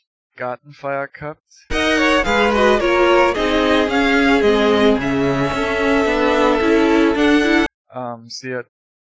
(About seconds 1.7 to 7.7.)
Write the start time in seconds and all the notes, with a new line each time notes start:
1.70 D#4 A#4 D#5 F#5
1.97 C#5
2.23 G#3 G#4 B4 F5
2.54 F#4 D#5
2.79 A#3 F4 A#4 C#5
3.34 C4 D#4 G#4 D#5
3.86 C#4 F5
4.41 G#3 C4 D#5
4.97 C#3 C#4 E5
5.52 C#4 A4
6.05 B3 D4
6.60 C#4 E4
7.14 D4 F#5
7.43 E4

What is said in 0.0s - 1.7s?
Gartenfeier gehabt.